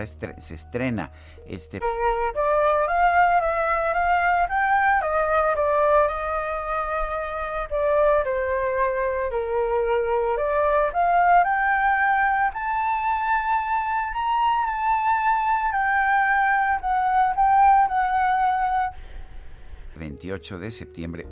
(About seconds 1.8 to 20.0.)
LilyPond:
\new Staff \with { instrumentName = "flute" } { \time 4/4 \tempo 4 = 112 ais'4 d''4 f''4 e''4 | f''4 g''4 dis''4 d''4 | dis''2. d''4 | c''2 ais'2 |
d''4 f''4 g''2 | a''2. ais''4 | a''2 g''2 | fis''4 g''4 fis''2 | }